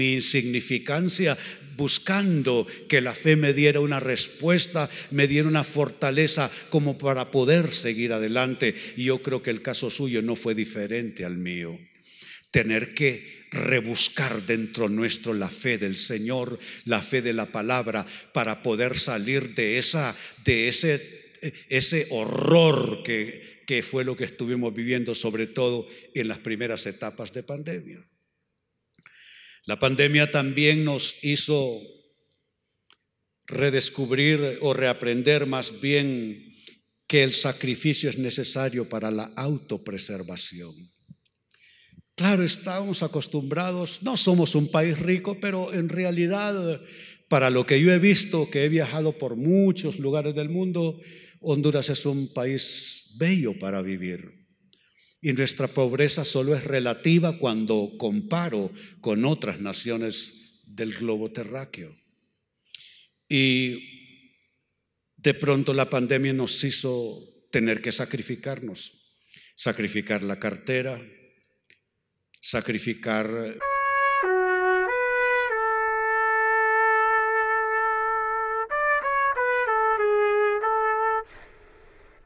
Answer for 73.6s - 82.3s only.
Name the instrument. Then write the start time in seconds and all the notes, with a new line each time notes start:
trumpet
73.60 C#5
74.23 F#4
74.87 B4
75.49 A4
78.70 D5
79.02 C#5
79.36 B4
79.67 A4
79.98 G#4
80.62 A4